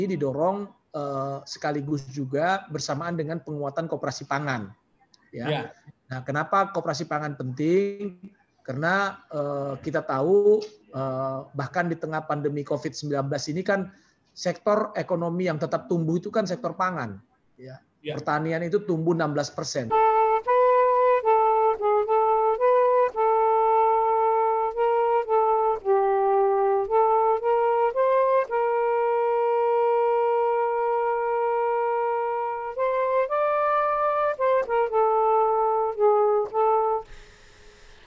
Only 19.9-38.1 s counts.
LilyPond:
\new Staff \with { instrumentName = "saxophone" } { \time 4/4 \tempo 4 = 112 a'4 b'4. a'4 gis'8 | a'4 b'4 a'2~ | a'4 ais'4 a'4 g'4~ | g'4 a'4 ais'4 c''4 |
ais'1~ | ais'1 | c''4 d''2 c''8 ais'8 | a'2 gis'4 a'4 | }